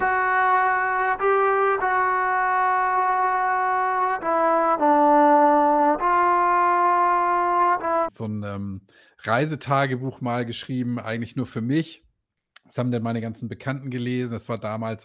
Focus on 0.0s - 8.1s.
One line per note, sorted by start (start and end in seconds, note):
0.00 1.18 F#4
1.19 1.79 G4
1.80 4.20 F#4
4.21 4.78 E4
4.78 5.98 D4
5.99 7.79 F4
7.80 8.09 E4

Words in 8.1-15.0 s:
so ein ähm, Reisetagebuch mal geschrieben, eigentlich nur für mich. Das haben dann meine ganzen Bekannten gelesen. Das war damals,